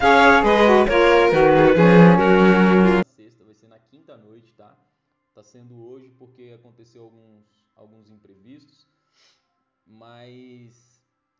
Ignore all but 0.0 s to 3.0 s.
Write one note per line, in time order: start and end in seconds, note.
0.00 0.43 C#4
0.00 0.64 G#4
0.00 0.43 C#5
0.00 0.43 F5
0.43 0.86 G#3
0.43 0.87 B4
0.43 0.87 D#5
0.64 0.86 F#4
0.87 1.32 A#3
0.87 1.31 F4
0.87 1.53 A#4
0.87 1.30 C#5
1.30 1.75 D#3
1.30 1.73 F#4
1.30 2.17 B4
1.56 1.64 G#4
1.64 1.75 F#4
1.73 2.18 F3
1.73 3.03 C#4
1.73 2.18 G#4
2.17 3.03 F#3
2.17 2.83 F#4
2.17 3.03 A#4
2.83 3.03 F4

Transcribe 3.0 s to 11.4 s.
sexta, vai ser na quinta à noite, tá? Tá sendo hoje porque aconteceu alguns alguns imprevistos, mas